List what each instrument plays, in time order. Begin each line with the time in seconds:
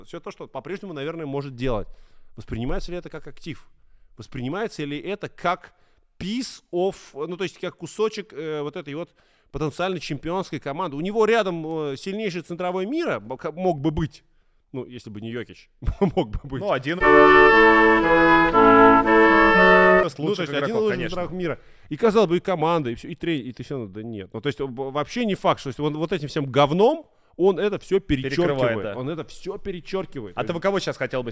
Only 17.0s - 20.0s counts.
17.00 bassoon D3, clarinet F#4, oboe A4, flute D5
17.49 bassoon A3, clarinet E4, flute C#5
18.01 bassoon E3, oboe G#4, flute B4
18.51 bassoon A2, clarinet C#4, oboe E4, flute A4
19.03 bassoon A3, clarinet E4, oboe A4, flute C#5
19.29 bassoon G#3
19.53 bassoon F#3, clarinet F#4, flute D#5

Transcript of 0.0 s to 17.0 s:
Все то, что по-прежнему, наверное, может делать. Воспринимается ли это как актив? Воспринимается ли это как piece of, ну то есть как кусочек э, вот этой вот потенциально чемпионской команды? У него рядом э, сильнейший центровой мира мог бы быть. Ну, если бы не Йокич, мог бы быть. Ну, один